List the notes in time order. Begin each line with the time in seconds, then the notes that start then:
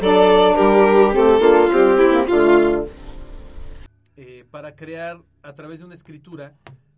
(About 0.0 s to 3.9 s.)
0.00 F#3 D4 A4 D5
0.54 G3 G4 A#4
1.12 A3 C4 A4
1.39 A#3 D4 F4
1.71 G3 C4 G4
1.97 C4 E4
2.11 A#3
2.26 D3 A3 F4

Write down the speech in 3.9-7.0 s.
eh, para crear a través de una escritura